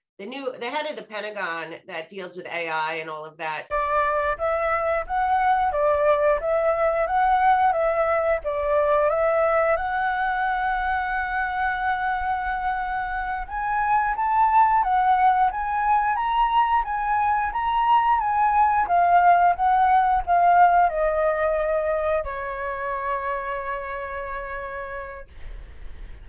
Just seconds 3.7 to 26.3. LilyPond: \new Staff \with { instrumentName = "flute" } { \time 4/4 \tempo 4 = 89 d''4 e''4 fis''4 d''4 | e''4 fis''4 e''4 d''4 | e''4 fis''2.~ | fis''2~ fis''8 gis''4 a''8~ |
a''8 fis''4 gis''4 ais''4 gis''8~ | gis''8 ais''4 gis''4 f''4 fis''8~ | fis''8 f''4 dis''2 cis''8~ | cis''1 | }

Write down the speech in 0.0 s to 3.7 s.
the new the head of the Pentagon that deals with AI and all of that